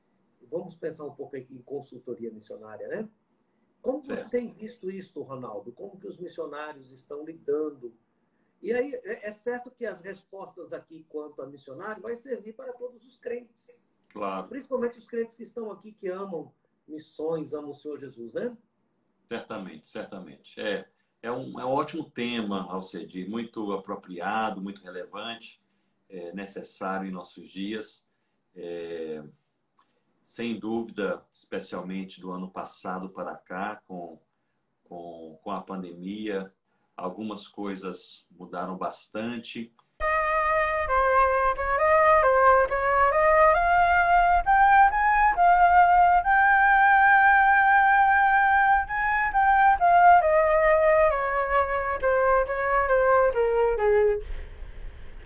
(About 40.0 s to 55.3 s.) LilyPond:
\new Staff \with { instrumentName = "flute" } { \time 4/4 \tempo 4 = 135 dis''2 c''4. cis''8 | dis''4 c''4 cis''4 dis''4 | f''2 g''4 gis''4 | f''2 g''2~ |
g''1 | gis''4 g''4 f''4 dis''4~ | dis''4 cis''2 c''4 | cis''4 c''4 ais'4 gis'4 | }